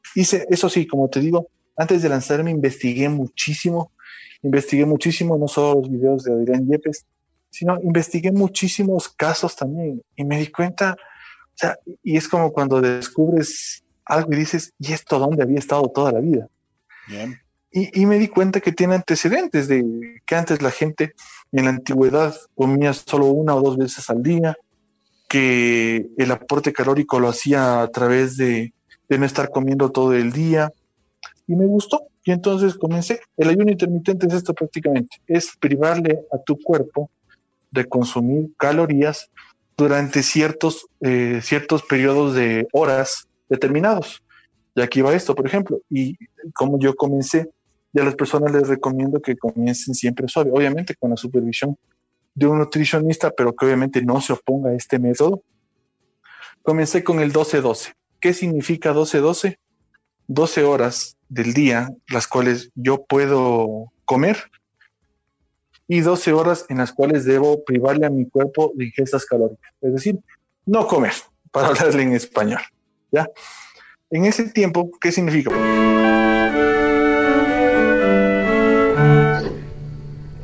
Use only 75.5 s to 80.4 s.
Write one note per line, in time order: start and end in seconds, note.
75.50 76.52 A3
75.50 76.47 E4
75.50 75.99 C#5
75.50 76.53 C#5
76.02 76.51 G5
76.47 78.42 D4
76.47 77.22 D4
76.47 77.49 A4
76.47 77.97 F#5
77.22 77.47 C#4
77.49 77.73 B3
77.49 78.45 B4
77.75 77.99 A3
77.99 78.45 G3
77.99 78.95 E5
78.45 78.94 A3
78.45 78.95 C#4
78.45 79.43 A4
78.95 79.44 D3
78.95 79.44 A3
78.95 79.44 F#5